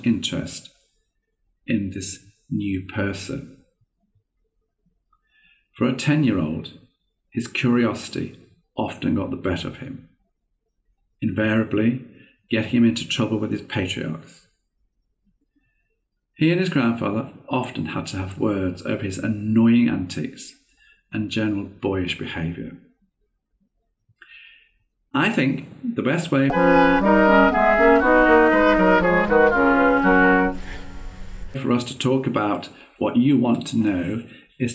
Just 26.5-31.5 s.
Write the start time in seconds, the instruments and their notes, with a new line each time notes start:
26.50 bassoon F3, clarinet C#4, oboe B4, flute G#5
26.99 bassoon G3, clarinet D#4, oboe A#4, flute D#5
27.28 clarinet C#4
27.49 bassoon G#3, clarinet B3, oboe G#4, flute E5
27.77 bassoon A#3, clarinet C#4
27.99 bassoon B3, clarinet D#4, oboe F#4, flute D#5
28.26 bassoon A#3
28.51 bassoon G#3, oboe B4
28.77 bassoon F#3, oboe A#4
28.99 bassoon F3, clarinet G#3, oboe G#4, flute C#5
29.28 bassoon D#3, oboe F#4, flute B4
29.50 bassoon C#3, clarinet C#4, oboe F4, flute A#4
29.76 flute B4
30.02 bassoon F#3, oboe F#4, flute A#4